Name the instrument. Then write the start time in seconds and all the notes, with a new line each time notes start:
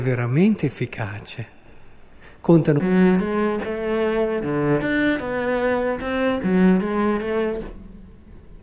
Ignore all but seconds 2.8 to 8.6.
cello
2.80 F#3
3.19 G#3
3.64 A3
4.42 D3
4.81 D4
5.19 B3
6.00 C4
6.43 F#3
6.80 G#3
7.20 A3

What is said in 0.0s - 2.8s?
veramente efficace. Contano